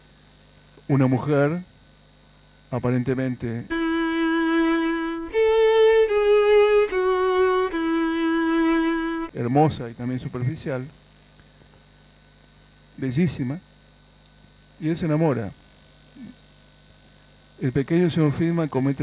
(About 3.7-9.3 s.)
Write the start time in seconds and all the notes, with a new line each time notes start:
3.70 E4
5.32 A4
6.08 G#4
6.91 F#4
7.71 E4